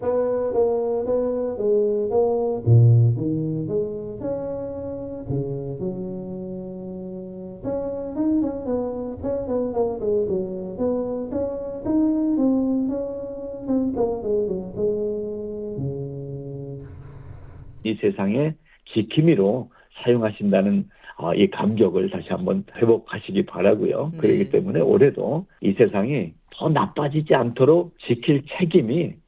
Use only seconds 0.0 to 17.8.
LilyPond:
\new Staff \with { instrumentName = "tuba" } { \time 4/4 \tempo 4 = 114 b4 ais4 b4 gis4 | ais4 ais,4 dis4 gis4 | cis'2 cis4 fis4~ | fis2~ fis8 cis'4 dis'8 |
cis'8 b4 cis'8 b8 ais8 gis8 fis8~ | fis8 b4 cis'4 dis'4 c'8~ | c'8 cis'4. c'8 ais8 gis8 fis8 | gis2 cis2 | }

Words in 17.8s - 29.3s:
이 세상의 지킴이로 사용하신다는 어, 이 감격을 다시 한번 회복하시기 바라고요. 네. 그렇기 때문에 올해도 이 세상이 더 나빠지지 않도록 지킬 책임이